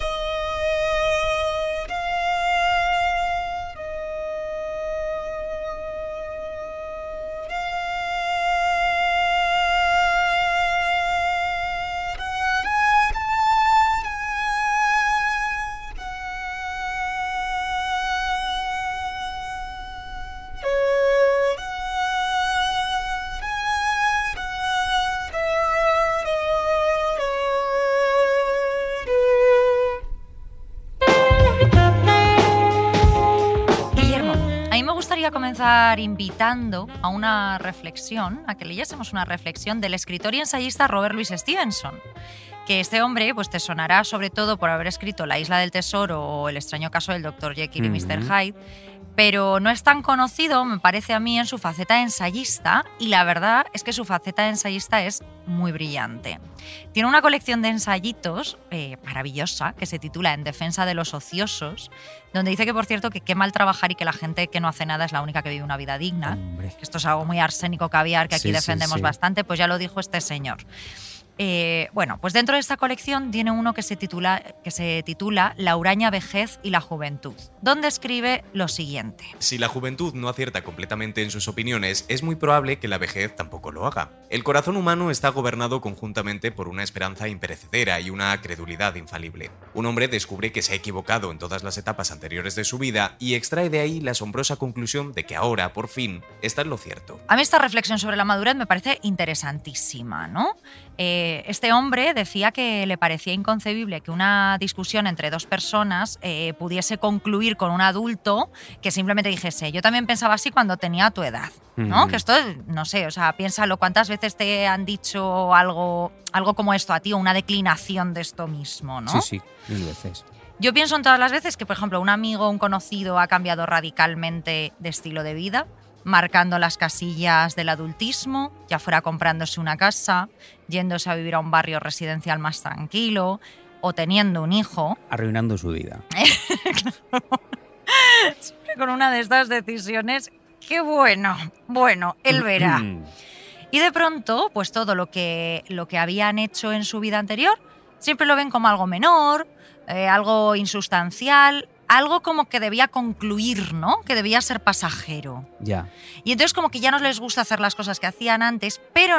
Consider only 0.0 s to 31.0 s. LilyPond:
\new Staff \with { instrumentName = "violin" } { \time 4/4 \tempo 4 = 64 dis''2 f''2 | dis''1 | f''1~ | f''4 fis''8 gis''8 a''4 gis''4~ |
gis''4 fis''2.~ | fis''2 cis''4 fis''4~ | fis''4 gis''4 fis''4 e''4 | dis''4 cis''2 b'4 | }